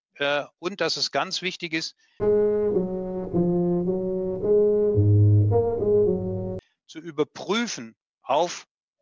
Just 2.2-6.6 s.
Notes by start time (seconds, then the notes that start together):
2.20 G#3
2.73 F#3
3.33 F3
3.85 F#3
4.42 G#3
4.94 G#2
5.51 A#3
5.80 G#3
6.05 F#3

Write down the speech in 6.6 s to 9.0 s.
zu überprüfen auf